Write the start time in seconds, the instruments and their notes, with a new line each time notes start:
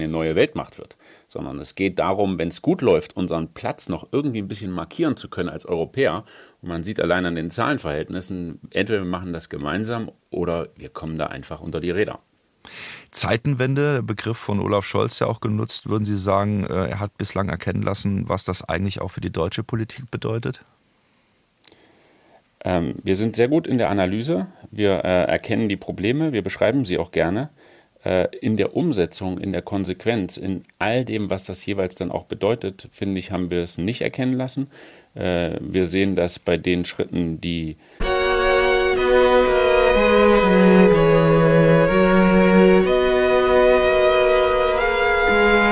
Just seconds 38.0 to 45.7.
38.00 cello A#3, viola F#4, violin C#5 F#5
38.96 cello B3, violin B4 D#5
39.46 cello A#3
39.94 cello G#3, viola G#4
40.42 cello F#3
40.91 cello E3, violin C#5
41.86 cello F#3, viola F#4, violin A#4
42.84 cello B3, violin B4 D#5
43.81 cello A#3
44.78 viola G#4, violin F5
45.29 cello G#3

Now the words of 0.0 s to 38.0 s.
eine neue Weltmacht wird, sondern es geht darum, wenn es gut läuft, unseren Platz noch irgendwie ein bisschen markieren zu können als Europäer. Und man sieht allein an den Zahlenverhältnissen, entweder wir machen das gemeinsam oder wir kommen da einfach unter die Räder. Zeitenwende, Begriff von Olaf Scholz ja auch genutzt, würden Sie sagen, äh, er hat bislang erkennen lassen, was das eigentlich auch für die deutsche Politik bedeutet? Ähm, wir sind sehr gut in der Analyse. Wir äh, erkennen die Probleme, wir beschreiben sie auch gerne. Äh, in der Umsetzung, in der Konsequenz, in all dem, was das jeweils dann auch bedeutet, finde ich, haben wir es nicht erkennen lassen. Äh, wir sehen das bei den Schritten, die